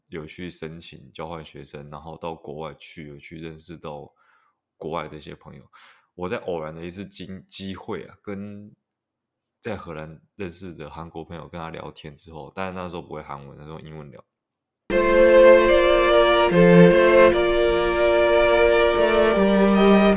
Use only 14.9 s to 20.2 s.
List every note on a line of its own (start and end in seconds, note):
14.90 15.69 A3
14.90 19.31 F4
14.90 15.68 C5
14.90 16.11 C5
15.68 16.50 A#3
15.68 16.49 D5
16.11 16.51 A#4
16.50 16.91 F3
16.50 16.93 A4
16.50 17.32 C5
16.91 17.31 A3
16.91 17.32 C5
17.32 18.95 A#3
17.32 20.16 A#4
17.32 19.74 D5
18.96 19.35 A3
19.31 20.16 G3
19.31 20.12 G4
19.74 20.14 D#5